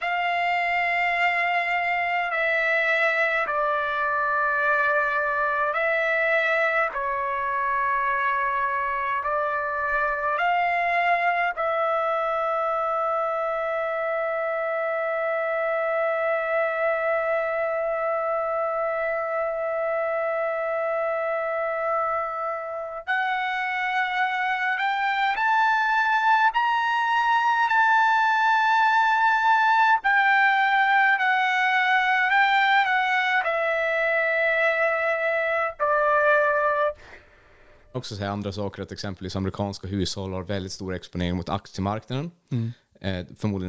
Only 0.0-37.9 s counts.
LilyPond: \new Staff \with { instrumentName = "trumpet" } { \time 4/4 \tempo 4 = 52 f''2 e''4 d''4~ | d''4 e''4 cis''2 | d''4 f''4 e''2~ | e''1~ |
e''1 | fis''4. g''8 a''4 ais''4 | a''2 g''4 fis''4 | g''8 fis''8 e''2 d''4 | }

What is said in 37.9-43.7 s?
också säga andra saker, att exempelvis amerikanska hushåll har väldigt stor exponering mot aktiemarknaden. Eh, förmodligen